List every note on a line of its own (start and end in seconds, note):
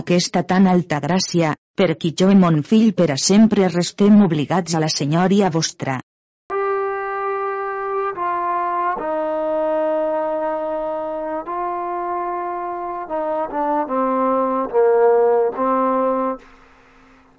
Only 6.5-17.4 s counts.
6.50 8.14 G4
8.14 8.97 F4
8.98 11.45 D#4
11.45 13.08 F4
13.08 13.49 D#4
13.50 13.87 D4
13.87 14.69 C4
14.70 15.52 A#3
15.56 16.38 C4